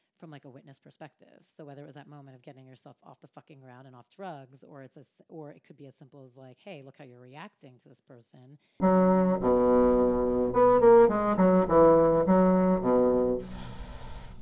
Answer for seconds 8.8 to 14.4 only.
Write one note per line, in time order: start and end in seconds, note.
8.80 9.37 F#3
9.40 10.53 B2
10.53 10.80 B3
10.80 11.08 A#3
11.08 11.36 G#3
11.37 11.65 F#3
11.68 12.25 E3
12.26 12.81 F#3
12.81 13.38 B2